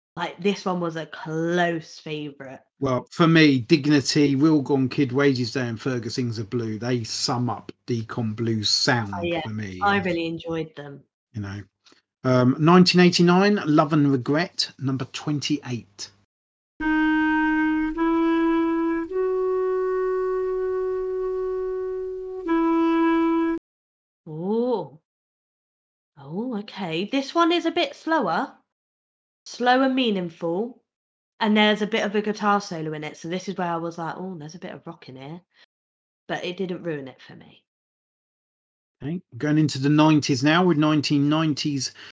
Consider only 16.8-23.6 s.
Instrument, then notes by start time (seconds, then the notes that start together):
clarinet
16.80 D#4
17.94 E4
19.07 F#4
22.46 E4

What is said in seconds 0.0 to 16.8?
Like this one was a close favourite. Well, for me, Dignity, Real Gone Kid, Wages Day, and Fergus Sings the Blue, they sum up Deacon Blue's sound Oh, yeah. for me. I really enjoyed them. You know. Um, 1989, Love and Regret, number 28.